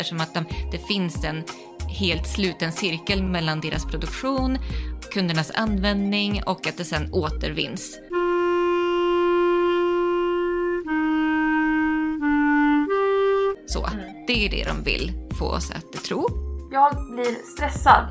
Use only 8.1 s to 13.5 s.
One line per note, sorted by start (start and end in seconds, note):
8.10 10.83 F4
10.84 12.18 D#4
12.18 12.86 D4
12.86 13.55 G4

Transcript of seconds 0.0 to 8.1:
Som att de, det finns en helt sluten cirkel mellan deras produktion, kundernas användning och att det sen återvinns.